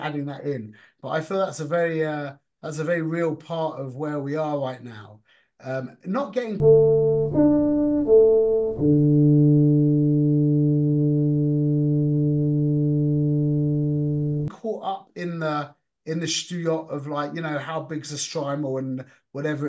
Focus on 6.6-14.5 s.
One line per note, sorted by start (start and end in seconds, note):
6.60 7.31 A3
7.34 8.05 D4
8.05 8.77 A3
8.78 14.48 D3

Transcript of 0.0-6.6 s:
adding that in. But I feel that's a very uh, that's a very real part of where we are right now. Um, not getting